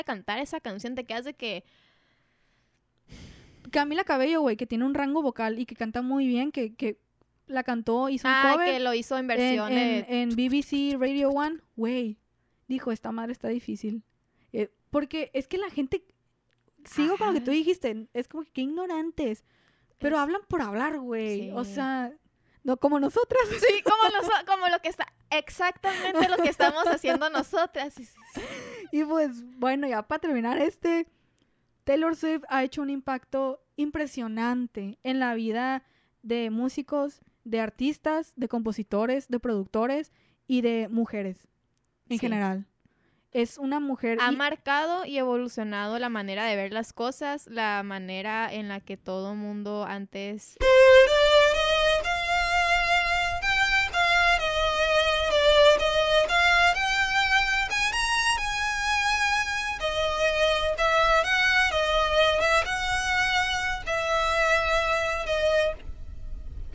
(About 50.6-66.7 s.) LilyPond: \new Staff \with { instrumentName = "violin" } { \time 4/4 \tempo 4 = 127 c''4 d''4 dis''4 f''4~ | f''2 g''4 f''4 | dis''2 d''4 dis''4 | f''4 g''2 gis''8 ais''8~ |
ais''8 gis''2. dis''8~ | dis''4. e''4 fis''4 dis''8~ | dis''4 e''8 fis''2~ fis''8 | e''2. dis''4 | }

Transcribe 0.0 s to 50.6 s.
cantar esa canción. Te quedas de que. Camila Cabello, güey, que tiene un rango vocal y que canta muy bien, que, que la cantó, hizo un Ah, cover que lo hizo en versión en- BBC Radio One, güey, dijo, esta madre está difícil. Eh, porque es que la gente, sigo con lo que tú dijiste, es como que qué ignorantes, pero Es- hablan por hablar, güey. O sea, no como nosotras. Sí, como, noso- como lo que está. Exactamente lo que estamos haciendo nosotras. Y pues, bueno, ya para terminar este, Taylor Swift ha hecho un impacto impresionante en la vida de músicos, de artistas, de compositores, de productores y de mujeres en Sí. general. Es una mujer... Ha y- marcado y evolucionado la manera de ver las cosas, la manera en la que todo mundo antes